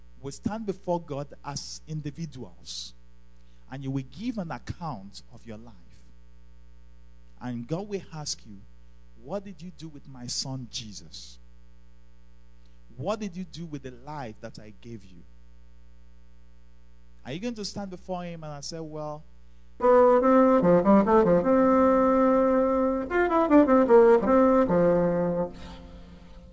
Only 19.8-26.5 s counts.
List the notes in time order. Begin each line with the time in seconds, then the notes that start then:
19.80 B3
20.21 C4
20.61 F3
20.83 G3
21.05 A3
21.24 F3
21.42 C4
23.09 F4
23.29 E4
23.48 D4
23.66 C4
23.87 A#3
24.21 G3 C4
24.67 F3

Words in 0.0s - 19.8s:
will stand before God as individuals and you will give an account of your life. And God will ask you, what did you do with my son Jesus? What did you do with the life that I gave you? Are you going to stand before him and I say, Well,